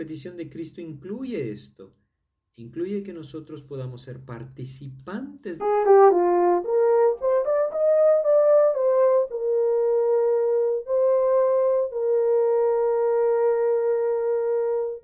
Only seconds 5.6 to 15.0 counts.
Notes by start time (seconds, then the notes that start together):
5.60 G#4
5.85 G4
6.11 F4
6.64 A#4
7.20 C5
7.45 D5
7.71 D#5
8.24 D5
8.74 C5
9.30 A#4
10.86 C5
11.91 A#4